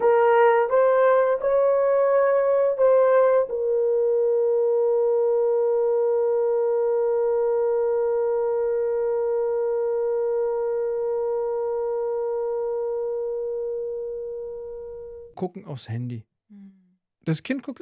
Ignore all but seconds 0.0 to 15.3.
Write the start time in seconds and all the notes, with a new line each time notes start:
0.00 A#4
0.69 C5
1.40 C#5
2.77 C5
3.49 A#4